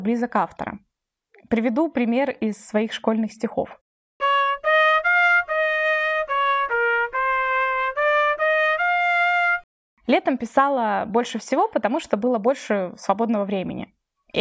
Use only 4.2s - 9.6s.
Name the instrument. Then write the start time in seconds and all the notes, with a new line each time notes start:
trumpet
4.20 C#5
4.63 D#5
5.03 F5
5.47 D#5
6.27 C#5
6.69 A#4
7.13 C5
7.95 D5
8.38 D#5
8.77 F5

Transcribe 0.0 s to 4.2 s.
близок автора. Приведу пример из своих школьных стихов.